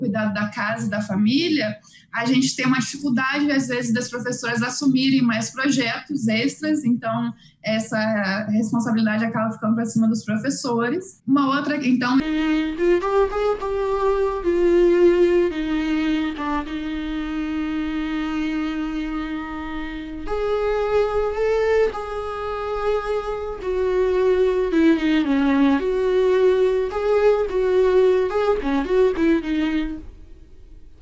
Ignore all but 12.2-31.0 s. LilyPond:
\new Staff \with { instrumentName = "viola" } { \time 4/4 \tempo 4 = 108 dis'4 f'8 g'8 gis'8 g'4. | f'2 dis'4. d'8 | dis'1~ | dis'2~ dis'8 gis'4.~ |
gis'8 a'4 gis'2~ gis'8~ | gis'8 fis'2 e'8 dis'8 cis'8~ | cis'8 fis'2 gis'4 fis'8~ | fis'4 gis'8 cis'8 fis'8 e'8 dis'4 | }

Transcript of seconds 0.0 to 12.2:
cuidado da casa e da família, a gente tem uma dificuldade, às vezes, das professoras assumirem mais projetos extras, então essa responsabilidade acaba ficando para cima dos professores. Uma outra, então,